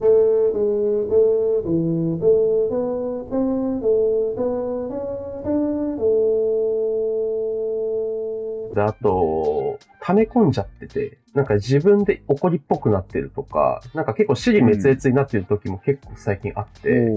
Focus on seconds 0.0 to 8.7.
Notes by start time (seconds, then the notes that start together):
0.00 A3
0.53 G#3
1.09 A3
1.64 E3
2.21 A3
2.70 B3
3.30 C4
3.81 A3
4.36 B3
4.89 C#4
5.44 D4
5.98 A3